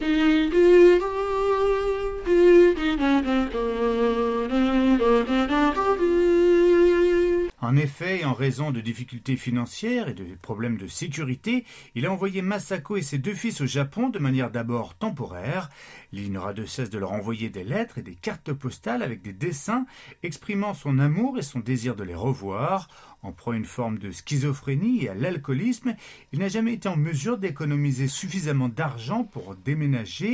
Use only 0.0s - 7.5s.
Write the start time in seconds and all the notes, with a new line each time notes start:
0.01 D#4
0.52 F4
1.00 G4
2.25 F4
2.76 D#4
2.97 C#4
3.23 C4
3.52 A#3
4.49 C4
4.99 A#3
5.27 C4
5.48 D4
5.75 G4
5.98 F4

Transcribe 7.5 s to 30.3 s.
En effet, et en raison de difficultés financières et de problèmes de sécurité, il a envoyé Masako et ses deux fils au Japon de manière d'abord temporaire. Lee n'aura de cesse de leur envoyer des lettres et des cartes postales avec des dessins exprimant son amour et son désir de les revoir. En proie à une forme de schizophrénie et à l'alcoolisme, il n'a jamais été en mesure d'économiser suffisamment d'argent pour déménager